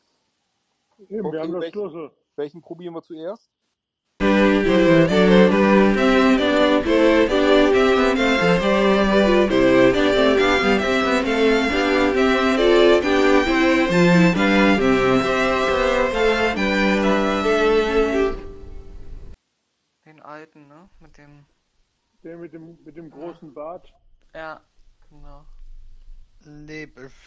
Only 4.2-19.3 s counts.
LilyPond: <<
  \new Staff \with { instrumentName = "violin" } { \time 4/4 \tempo 4 = 136 b'4 c''4 d''8 c''8 b'4 | e''4 d''4 c''4 d''4 | e''4 f''4 d''2 | c''4 d''4 f''4 e''4 |
f''2 e''4 d''4 | g''2 a''4 f''4 | e''2. f''4 | g''4 e''2. | }
  \new Staff \with { instrumentName = "violin" } { \time 4/4 g'2 a'4 g'4~ | g'2 a'4 g'4~ | g'4 c''2 b'4 | g'1 |
a'4 g'2 a'4 | g'4 c''2 b'4 | g'4 c''2. | b'2 a'4. g'8 | }
  \new Staff \with { instrumentName = "viola" } { \time 4/4 d'4 e'4 d'2 | c'4 d'4 e'4 d'4 | c'4. a'8 g'4. f'8 | e'4 d'8 c'8 d'8 b8 c'4~ |
c'4 d'4 c'4 f'4 | d'4 e'4 f'8 e'8 d'4 | c'4 g'2 a'4 | d'2. cis'4 | }
  \new Staff \with { instrumentName = "cello" } { \time 4/4 g4 fis8 e8 fis4 g4 | c'4 b4 a4 b4 | c'8 b8 a8 f8 g2 | c4 b8 a8 b8 g8 c'8 b8 |
a4 b4 c'2 | b4 c'4 f4 g4 | c4 c'4 b4 a4 | g2 a2 | }
>>